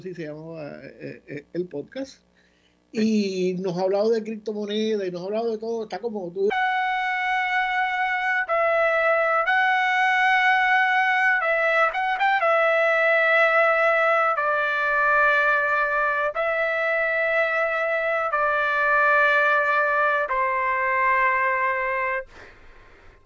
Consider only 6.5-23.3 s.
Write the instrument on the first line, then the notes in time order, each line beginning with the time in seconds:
trumpet
6.50 F#5
8.48 E5
9.46 F#5
11.41 E5
11.93 F#5
12.19 G5
12.41 E5
14.36 D5
16.35 E5
18.31 D5
20.29 C5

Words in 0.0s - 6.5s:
así se llamaba eh, eh, el podcast. Y nos ha hablado de criptomonedas y nos ha hablado de todo. Está como tú